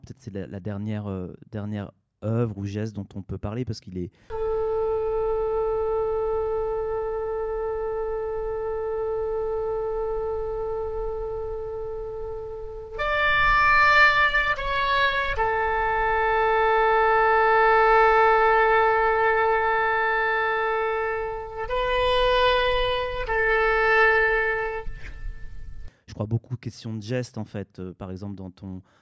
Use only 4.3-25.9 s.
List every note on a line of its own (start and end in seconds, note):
4.30 12.98 A4
12.98 14.56 D5
14.57 15.36 C#5
15.37 21.68 A4
21.68 23.26 B4
23.27 24.85 A4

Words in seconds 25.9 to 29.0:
je crois, beaucoup question de gestes en fait. par exemple, dans ton,